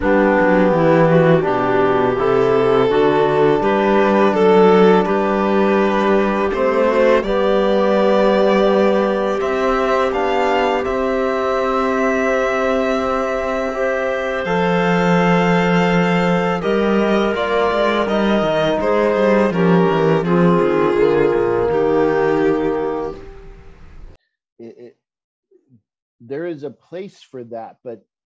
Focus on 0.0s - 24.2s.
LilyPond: <<
  \new Staff \with { instrumentName = "violin" } { \time 4/4 \tempo 4 = 83 g'2. a'4~ | a'4 b'4 a'4 b'4~ | b'4 c''4 d''2~ | d''4 e''4 f''4 e''4~ |
e''1 | f''2. dis''4 | d''4 dis''4 c''4 ais'4 | gis'2 g'2 | }
  \new Staff \with { instrumentName = "clarinet" } { \time 4/4 d'4 e'8 fis'8 g'2 | fis'4 g'4 a'4 g'4~ | g'4. fis'8 g'2~ | g'1~ |
g'2. c''4~ | c''2. ais'4~ | ais'2 gis'4 g'4 | f'2 dis'2 | }
  \new Staff \with { instrumentName = "trombone" } { \time 4/4 b2 d'4 e'4 | d'1~ | d'4 c'4 b2~ | b4 c'4 d'4 c'4~ |
c'2. g'4 | a'2. g'4 | f'4 dis'2 cis'4 | c'4 ais2. | }
  \new Staff \with { instrumentName = "cello" } { \time 4/4 g8 fis8 e4 b,4 c4 | d4 g4 fis4 g4~ | g4 a4 g2~ | g4 c'4 b4 c'4~ |
c'1 | f2. g4 | ais8 gis8 g8 dis8 gis8 g8 f8 e8 | f8 dis8 d8 ais,8 dis2 | }
>>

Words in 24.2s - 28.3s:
it, it there is a place for that, but